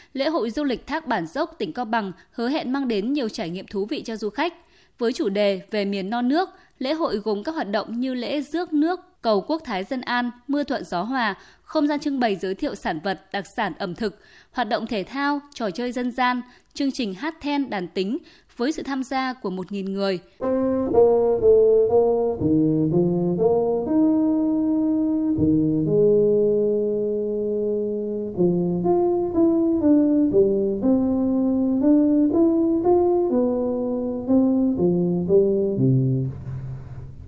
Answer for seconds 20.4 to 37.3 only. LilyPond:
\new Staff \with { instrumentName = "tuba" } { \time 4/4 \tempo 4 = 121 c'4 ais4 a4 ais4 | dis4 f4 ais4 dis'4~ | dis'2 dis4 gis4~ | gis1 |
f4 f'4 e'4 d'4 | g4 c'2 d'4 | e'4 f'4 b2 | c'4 f4 g4 c4 | }